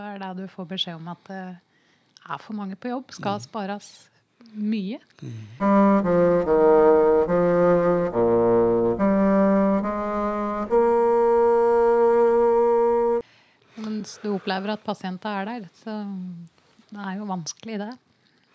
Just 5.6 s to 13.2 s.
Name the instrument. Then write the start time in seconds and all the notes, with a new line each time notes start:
bassoon
5.60 G3
6.03 F3
6.45 D#3
7.26 F3
8.11 A#2
8.98 G3
9.81 G#3
10.69 A#3